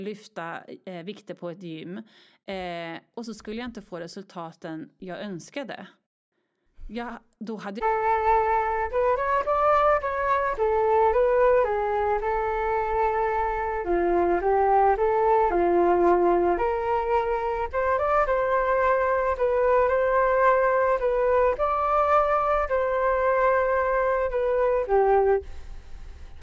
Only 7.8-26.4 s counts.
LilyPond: \new Staff \with { instrumentName = "flute" } { \time 4/4 \tempo 4 = 109 a'2 b'8 cis''8 d''4 | cis''4 a'4 b'4 gis'4 | a'2. f'4 | g'4 a'4 f'2 |
ais'2 c''8 d''8 c''4~ | c''4 b'4 c''2 | b'4 d''2 c''4~ | c''2 b'4 g'4 | }